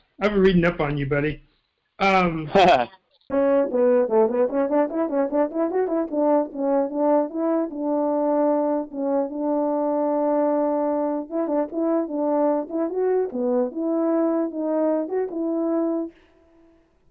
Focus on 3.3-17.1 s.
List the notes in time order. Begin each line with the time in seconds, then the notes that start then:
3.30 C#4
3.71 B3
4.08 A3
4.29 B3
4.49 C#4
4.69 D4
4.90 E4
5.09 C#4
5.30 D4
5.51 E4
5.70 F#4
5.87 E4
6.10 D4
6.52 C#4
6.89 D4
7.29 E4
7.70 D4
8.91 C#4
9.29 D4
11.29 E4
11.47 D4
11.71 E4
12.07 D4
12.69 E4
12.89 F#4
13.32 B3
13.71 E4
14.50 D#4
15.08 F#4
15.31 E4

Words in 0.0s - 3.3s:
I've been reading up on you, buddy. Um,